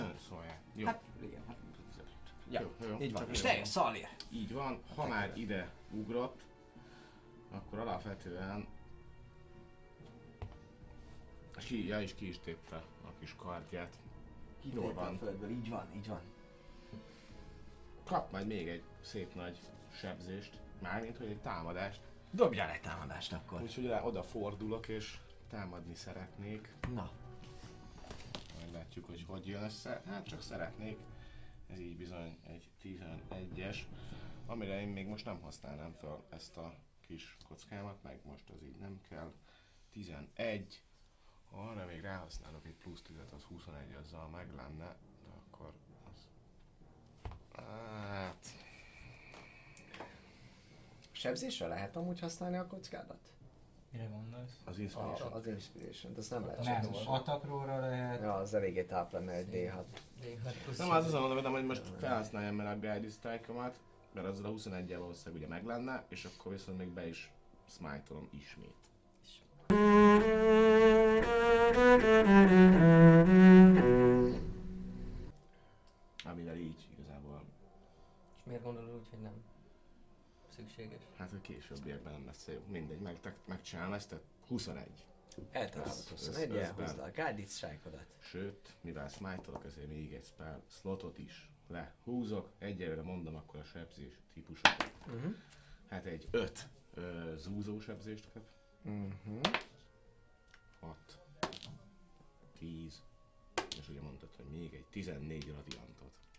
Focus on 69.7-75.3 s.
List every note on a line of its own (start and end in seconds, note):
69.70 70.21 G#3
70.21 71.22 A3
71.23 71.74 A#3
71.74 72.00 B3
72.01 72.25 A3
72.25 72.47 G3
72.47 72.73 F#3
72.78 73.25 E3
73.25 73.76 F#3
73.80 74.31 B2